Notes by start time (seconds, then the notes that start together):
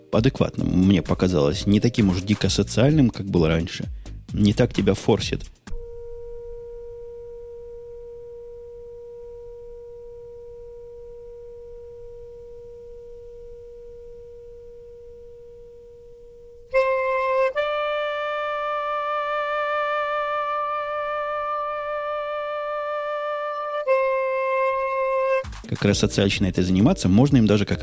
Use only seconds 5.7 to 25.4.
5.70 A#4
16.72 C5
17.54 D5
23.85 C5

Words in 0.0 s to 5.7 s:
адекватным, мне показалось. Не таким уж дико социальным, как было раньше. Не так тебя форсит